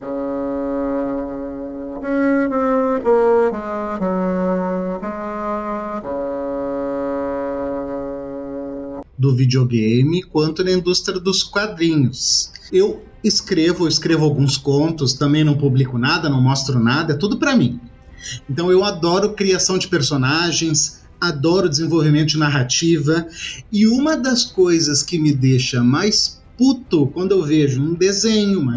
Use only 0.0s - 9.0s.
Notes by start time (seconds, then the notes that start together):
0.00 C#3
2.00 C#4
2.49 C4
3.04 A#3
3.51 G#3
3.99 F#3
5.01 G#3
6.02 C#3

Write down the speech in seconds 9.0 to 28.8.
do videogame quanto na indústria dos quadrinhos. Eu escrevo, escrevo alguns contos, também não publico nada, não mostro nada, é tudo para mim. Então eu adoro criação de personagens, adoro desenvolvimento de narrativa e uma das coisas que me deixa mais puto quando eu vejo um desenho, uma